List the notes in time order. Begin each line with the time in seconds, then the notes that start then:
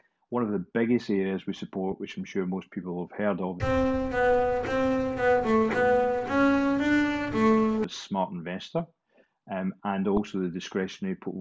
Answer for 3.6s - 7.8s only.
3.60 C4
4.11 B3
4.66 C4
5.17 B3
5.44 A3
5.73 B3
6.27 C#4
6.79 D4
7.33 A3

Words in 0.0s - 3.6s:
One of the biggest areas we support, which I'm sure most people have heard of,